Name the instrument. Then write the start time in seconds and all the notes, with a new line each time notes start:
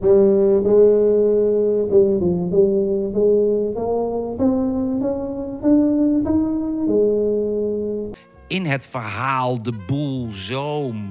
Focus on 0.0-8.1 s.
tuba
0.01 G3
0.63 G#3
1.90 G3
2.20 F3
2.51 G3
3.13 G#3
3.75 A#3
4.38 C4
5.00 C#4
5.62 D4
6.25 D#4
6.87 G#3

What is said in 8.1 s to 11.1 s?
in het verhaal de boel zo